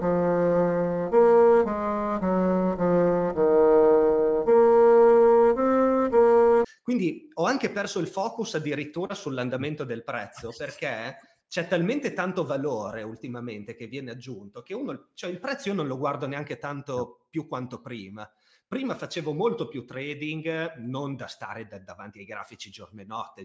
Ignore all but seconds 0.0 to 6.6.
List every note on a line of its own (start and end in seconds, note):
0.00 1.11 F3
1.11 1.64 A#3
1.64 2.20 G#3
2.20 2.76 F#3
2.77 3.32 F3
3.34 4.45 D#3
4.45 5.55 A#3
5.55 6.10 C4
6.11 6.65 A#3